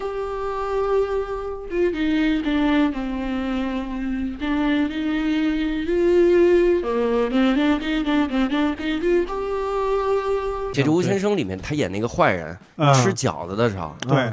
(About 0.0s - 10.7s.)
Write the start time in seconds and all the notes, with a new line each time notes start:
0.00 G4
1.70 F4
1.93 D#4
2.45 D4
2.92 C4
4.40 D4
4.89 D#4
5.86 F4
6.83 A#3
7.31 C4
7.55 D4
7.80 D#4
8.04 D4
8.29 C4
8.50 D4
8.79 D#4
9.01 F4
9.28 G4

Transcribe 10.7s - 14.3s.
解救吴先生里面他演那个坏人嗯。吃饺子的时候，对。